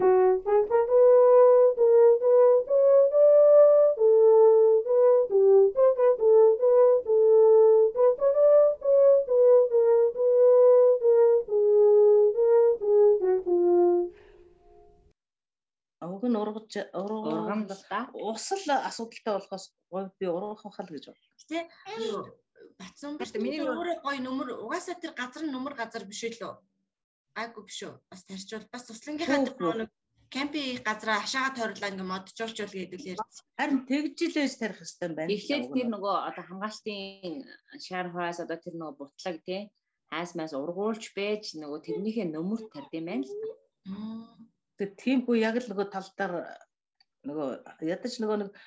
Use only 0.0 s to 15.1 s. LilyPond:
\new Staff \with { instrumentName = "horn" } { \time 4/4 \tempo 4 = 136 fis'4 gis'8 ais'8 b'2 | ais'4 b'4 cis''4 d''4~ | d''4 a'2 b'4 | g'4 c''8 b'8 a'4 b'4 |
a'2 b'8 cis''8 d''4 | cis''4 b'4 ais'4 b'4~ | b'4 ais'4 gis'2 | ais'4 gis'4 fis'8 f'4. | }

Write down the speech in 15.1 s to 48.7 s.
Уг нь ургаж ургамд ус л асуудалтай болохоос говь би ургах хал гэж байна. Гэтэ Батсан миний өөрөө гой нөмөр угаасаа тэр газар нь нөмөр газар биш лөө гайгүй биш үү? Бас тарьчвал бас туслангийнхаа нэг кемпинг газраа хашаага тойрлоо ингээ моджуулчул гэдэг л ярьсан. Харин тэгжилээс тарих хэрэгтэй байна. Эхлээд тэр нөгөө одоо хамгаалтын шар хаас одоо тэр нөгөө бутлаг тий хаас мас ургуулж байж нөгөө тэрнийхээ нөмөр тард юм байна л. Тэг тиймгүй яг л нөгөө тал дээр нөгөө ядаж нөгөө нэг